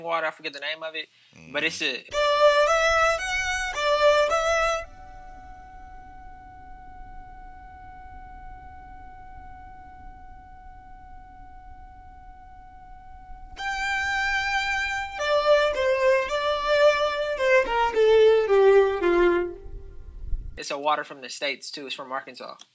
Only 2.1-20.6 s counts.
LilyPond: \new Staff \with { instrumentName = "violin" } { \time 4/4 \tempo 4 = 110 d''4 e''4 fis''4 d''4 | e''4 fis''2.~ | fis''1~ | fis''1~ |
fis''1~ | fis''4 g''2. | d''4 c''4 d''2 | c''8 ais'8 a'4 g'4 f'4 | }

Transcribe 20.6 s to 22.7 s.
it's a water from the states too. It's from Arkansas.